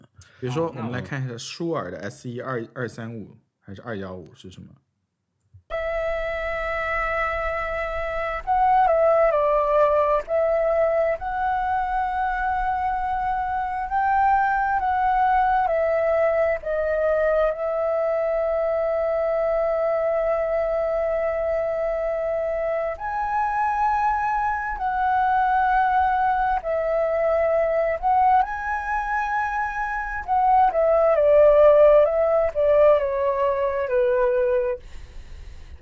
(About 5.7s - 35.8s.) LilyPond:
\new Staff \with { instrumentName = "flute" } { \time 4/4 \tempo 4 = 66 e''2. fis''8 e''8 | d''4 e''4 fis''2~ | fis''4 g''4 fis''4 e''4 | dis''4 e''2.~ |
e''2. gis''4~ | gis''4 fis''2 e''4~ | e''8 fis''8 gis''2 fis''8 e''8 | d''4 e''8 d''8 cis''4 b'4 | }